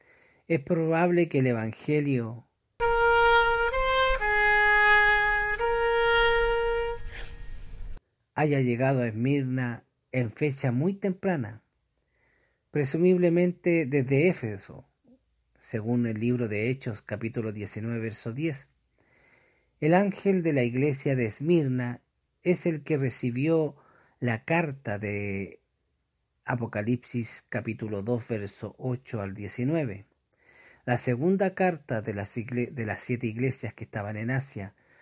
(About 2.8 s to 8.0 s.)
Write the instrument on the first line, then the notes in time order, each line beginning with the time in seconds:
oboe
2.80 A#4
3.71 C5
4.20 G#4
5.59 A#4